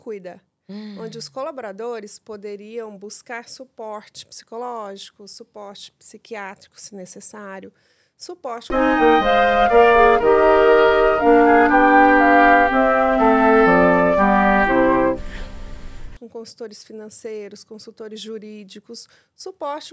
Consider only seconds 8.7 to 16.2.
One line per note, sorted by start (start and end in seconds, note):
8.70 8.95 C4
8.70 9.21 D#4
8.70 9.69 D#5
8.70 8.98 G#5
8.98 9.19 A#3
8.98 9.23 G5
9.19 9.69 G#3
9.19 9.70 C5
9.19 10.22 F5
9.69 10.19 A#3
9.69 9.95 A#4
9.69 10.19 D5
9.95 10.20 G#4
10.19 11.19 D#3
10.19 11.19 G4
10.19 11.43 A#4
10.19 11.20 D#5
11.19 11.69 A#3
11.19 12.67 D4
11.19 11.69 F5
11.45 11.69 G#4
11.69 12.68 B3
11.69 13.18 G4
11.69 12.19 G5
12.19 12.69 F5
12.67 14.16 C4
12.67 13.19 C4
12.67 13.66 E5
13.18 13.65 A3
13.18 14.17 A4
13.65 14.14 F3
13.65 14.65 D5
14.16 14.66 G3
14.16 14.65 B3
14.16 15.16 G4
14.66 15.16 C3
14.66 15.15 E4
14.66 15.17 C5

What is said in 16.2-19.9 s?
com consultores financeiros, consultores jurídicos, suporte,